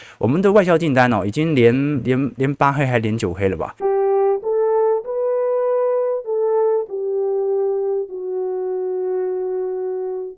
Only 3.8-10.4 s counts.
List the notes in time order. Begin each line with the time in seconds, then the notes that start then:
3.80 G4
4.42 A4
5.04 B4
6.24 A4
6.89 G4
8.09 F#4